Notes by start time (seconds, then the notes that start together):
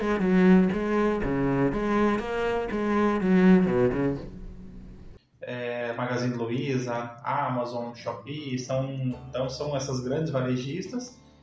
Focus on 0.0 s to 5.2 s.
0.00 G#3
0.19 F#3
0.72 G#3
1.23 C#3
1.72 G#3
2.19 A#3
2.71 G#3
3.20 F#3
3.66 B2
3.92 C#3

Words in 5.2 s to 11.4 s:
é, Magazine Luiza, Amazon, Shopee, são, então são essas grandes varejistas